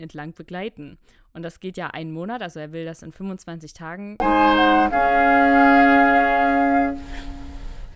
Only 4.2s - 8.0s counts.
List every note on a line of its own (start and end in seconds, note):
4.20 4.90 G#3
4.20 4.88 D#4
4.20 4.88 C5
4.20 4.54 G#5
4.55 4.89 F#5
4.90 6.94 C#4
4.90 6.96 C#4
4.90 6.96 G#4
4.90 6.94 F5